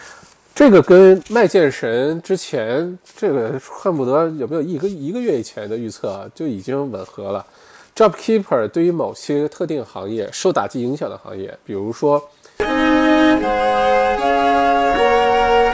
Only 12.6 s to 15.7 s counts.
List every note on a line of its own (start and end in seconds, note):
12.60 13.37 D#4
12.60 13.39 D#5
12.60 13.38 G#5
12.67 13.41 C4
13.37 14.16 G#3
13.37 14.93 G#4
13.37 14.17 C5
13.37 14.18 F#5
14.16 14.94 C#4
14.16 15.72 C#5
14.16 14.95 F5
14.95 15.73 A#3
14.95 15.73 A#4
14.95 15.72 F#5